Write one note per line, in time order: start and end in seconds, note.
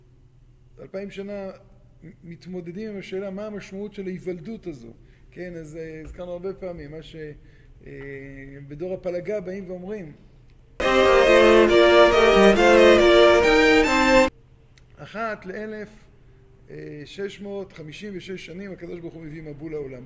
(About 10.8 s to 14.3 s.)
10.80 11.05 C4
10.80 11.26 G4
10.80 11.68 C5
10.80 11.67 D#5
11.05 11.26 A#3
11.26 11.68 A3
11.26 12.13 F4
11.68 12.11 A#3
11.68 12.55 A#4
11.68 12.11 D5
12.11 12.34 A3
12.11 12.55 G4
12.11 12.55 D#5
12.35 12.55 G3
12.55 12.99 A3
12.55 13.42 F4
12.55 12.99 C5
12.55 12.77 F5
12.77 12.98 D#5
12.98 13.43 A#3
12.98 13.86 A#4
12.98 13.41 D5
13.42 13.86 D#4
13.42 14.29 D#4
13.42 13.83 G5
13.83 14.29 C4
13.83 14.29 C5
13.83 14.27 A5